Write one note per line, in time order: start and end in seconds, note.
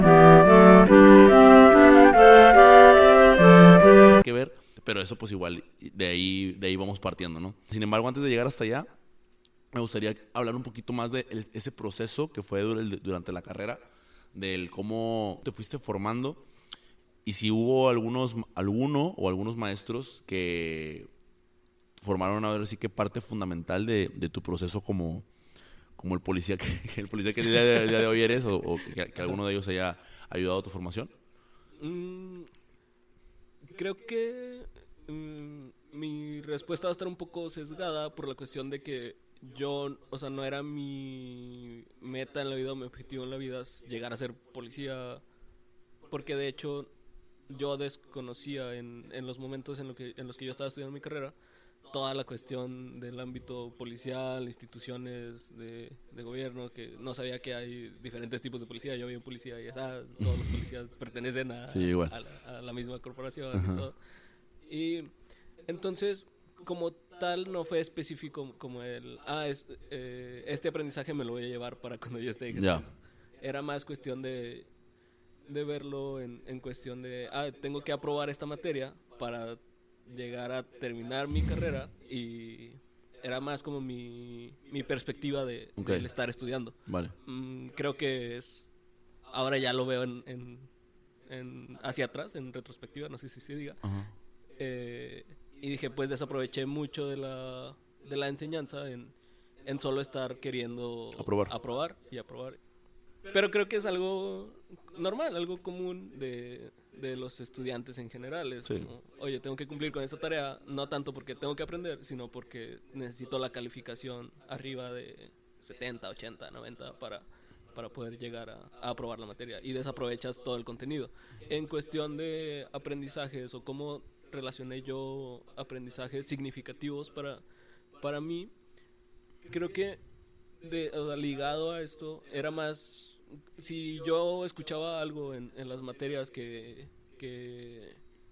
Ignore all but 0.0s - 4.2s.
0.00 0.44 E3
0.00 0.44 B3
0.00 0.45 G4
0.00 0.84 D5
0.44 0.86 F#3
0.44 0.87 A3
0.44 0.87 A4
0.87 1.30 G3
0.87 1.29 D4
0.87 2.14 G4
0.87 1.28 B4
1.28 1.70 C4
1.28 1.72 C4
1.28 1.91 E5
1.70 2.13 B3
1.70 2.12 D4
1.94 2.04 F5
2.04 2.12 G5
2.12 2.55 A3
2.12 2.53 A4
2.12 2.55 C5
2.12 2.93 F5
2.53 2.97 B3
2.53 3.37 G4
2.53 3.16 D5
2.93 3.37 C4
2.93 3.35 E5
3.16 3.79 C5
3.36 3.79 F3
3.36 3.81 A4
3.36 4.20 D5
3.81 4.22 G3
3.81 4.22 G4
3.81 4.22 B4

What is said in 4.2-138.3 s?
que ver, pero eso pues igual de ahí, de ahí vamos partiendo, ¿no? Sin embargo, antes de llegar hasta allá, me gustaría hablar un poquito más de el- ese proceso que fue durante la carrera, del cómo te fuiste formando y si hubo algunos, alguno o algunos maestros que formaron a ver sí que parte fundamental de, de tu proceso como, como el policía que, que el policía que el día de, el día de hoy eres o, o que, que alguno de ellos haya ayudado a tu formación. Mm, creo que mm, mi respuesta va a estar un poco sesgada por la cuestión de que yo, o sea, no era mi meta en la vida, o mi objetivo en la vida es llegar a ser policía, porque de hecho yo desconocía en, en los momentos en, lo que, en los que yo estaba estudiando mi carrera toda la cuestión del ámbito policial, instituciones de, de gobierno, que no sabía que hay diferentes tipos de policía. Yo vi un policía y es, ah, todos los policías pertenecen a, Sí, igual. a, la, a la misma corporación y todo. Y entonces, como tal, no fue específico como el, ah, es, eh, este aprendizaje me lo voy a llevar para cuando yo esté Ya. ejerciendo. Era más cuestión de, de verlo en, en cuestión de, ah, tengo que aprobar esta materia para llegar a terminar mi carrera y era más como mi, mi perspectiva de, Ok. del estar estudiando. Vale. Mm, creo que es, ahora ya lo veo en, en- en- hacia atrás, en retrospectiva, no sé si se diga. Ajá. Eh, y dije, pues desaproveché mucho de la, de la enseñanza en, en solo estar queriendo Aprobar. aprobar y aprobar. Pero creo que es algo normal, algo común de, de los estudiantes en general. Es Sí. como, oye, tengo que cumplir con esta tarea, no tanto porque tengo que aprender, sino porque necesito la calificación arriba de 70, 80, 90 para, para poder llegar a, a aprobar la materia. Y desaprovechas todo el contenido. En cuestión de aprendizajes o cómo relacioné yo aprendizajes significativos para, para mí, creo que de, o sea, ligado a esto era más si yo escuchaba algo en, en las materias que que,